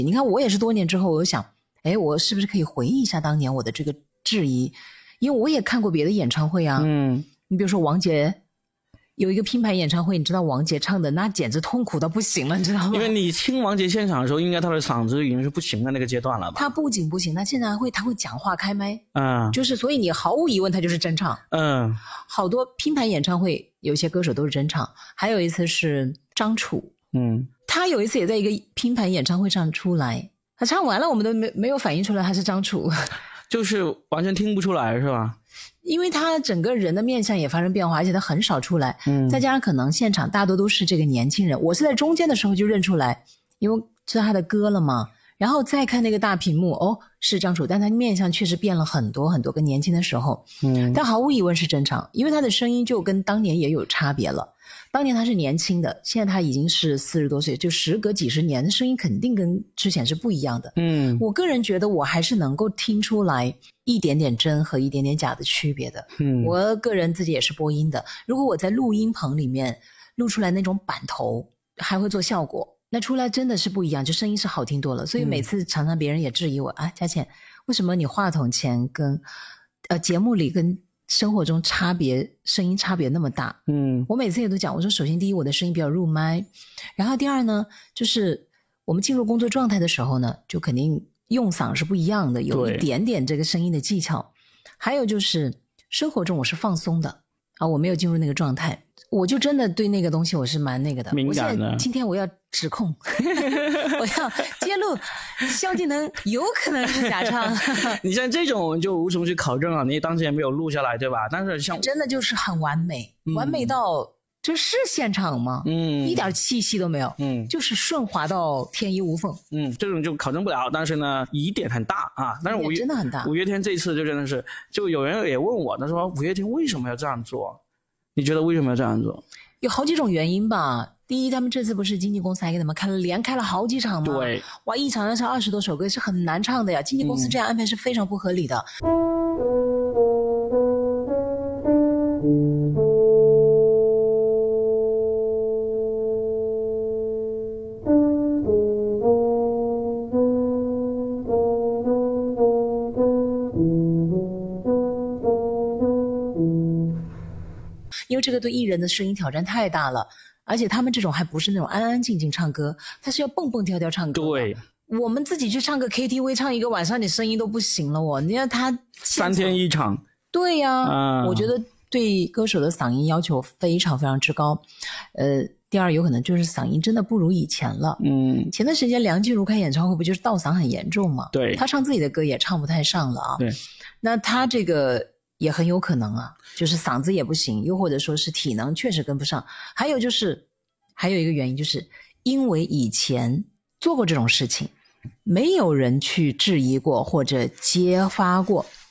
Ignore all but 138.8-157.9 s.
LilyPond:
\new Staff \with { instrumentName = "tuba" } { \time 4/4 \tempo 4 = 106 e'4 b4 ais4 b4 | cis'4 d'4 d4 a4~ | a1~ | a1 |
d'4 gis4 ais2 | b2 ais4 b4 | ais4 b4 e4 fis4 | b4 ais4 b4 e4 | }